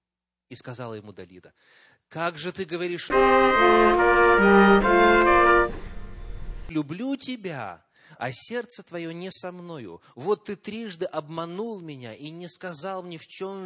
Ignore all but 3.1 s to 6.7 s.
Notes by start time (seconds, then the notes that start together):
3.10 C4 G4 C5 D#5
3.54 A3 F4
3.95 A#3 A#4 D5
4.37 G3 G4 D#5
4.82 A3 F4 C5 F5
5.25 A#3 D5
5.46 A#4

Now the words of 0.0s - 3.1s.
И сказала ему Далида, «Как же ты говоришь,